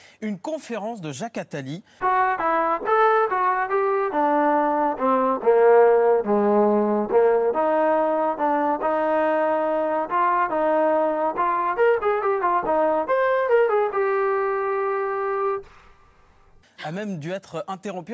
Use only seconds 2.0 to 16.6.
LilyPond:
\new Staff \with { instrumentName = "trombone" } { \time 4/4 \tempo 4 = 141 fis'4 e'4 a'4 fis'4 | g'4 d'2 c'4 | ais2 gis2 | ais4 dis'2 d'4 |
dis'2. f'4 | dis'2 f'4 ais'8 gis'8 | g'8 f'8 dis'4 c''4 ais'8 gis'8 | g'1 | }